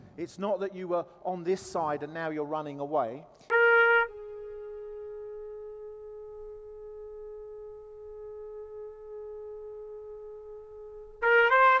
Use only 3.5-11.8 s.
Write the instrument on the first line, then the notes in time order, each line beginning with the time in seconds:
trumpet
3.50 A#4
4.08 G#4
11.22 A#4
11.50 C5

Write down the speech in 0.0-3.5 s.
It's not that you were on this side and now you're running away.